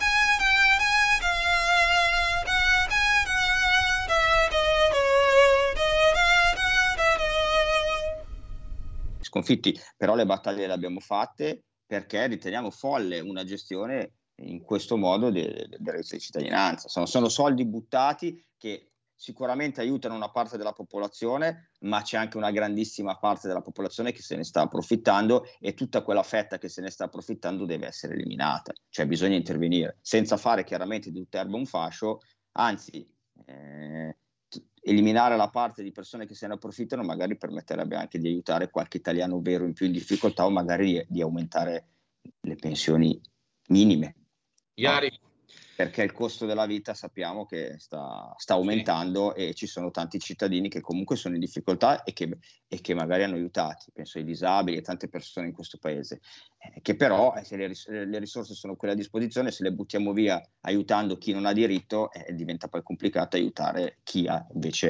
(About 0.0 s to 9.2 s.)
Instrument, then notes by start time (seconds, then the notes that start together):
violin
0.00 G#5
0.39 G5
0.79 G#5
1.21 F5
2.46 F#5
2.90 G#5
3.25 F#5
4.08 E5
4.51 D#5
4.92 C#5
5.76 D#5
6.14 F5
6.55 F#5
6.97 E5
7.18 D#5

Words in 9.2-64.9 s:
sconfitti, però le battaglie le abbiamo fatte perché riteniamo folle una gestione in questo modo de- de- del reddito di cittadinanza. Sono, sono soldi buttati che sicuramente aiutano una parte della popolazione, ma c'è anche una grandissima parte della popolazione che se ne sta approfittando e tutta quella fetta che se ne sta approfittando deve essere eliminata. Cioè bisogna intervenire, senza fare chiaramente di tutta erba un fascio, anzi eh, eliminare la parte di persone che se ne approfittano magari permetterebbe anche di aiutare qualche italiano vero in più in difficoltà o magari di, di aumentare le pensioni minime. Iari, Perché il costo della vita sappiamo che sta, sta aumentando e ci sono tanti cittadini che comunque sono in difficoltà e che, e che magari hanno aiutati, penso ai disabili e tante persone in questo paese, eh, che però eh, se le, ris- le risorse sono quelle a disposizione, se le buttiamo via aiutando chi non ha diritto, eh, diventa poi complicato aiutare chi ha- invece